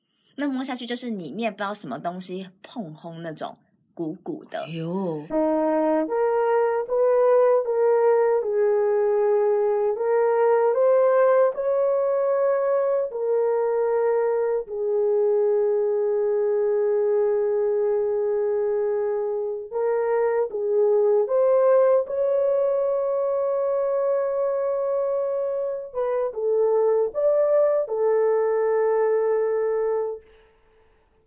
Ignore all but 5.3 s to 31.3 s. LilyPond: \new Staff \with { instrumentName = "horn" } { \time 4/4 \tempo 4 = 77 dis'4 ais'4 b'4 ais'4 | gis'2 ais'4 c''4 | cis''2 ais'2 | gis'1~ |
gis'2~ gis'8 ais'4 gis'8~ | gis'8 c''4 cis''2~ cis''8~ | cis''2~ cis''8 b'8 a'4 | d''4 a'2. | }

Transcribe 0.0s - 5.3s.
那摸下去就是里面不知道什么东西碰轰那种鼓鼓的，哟。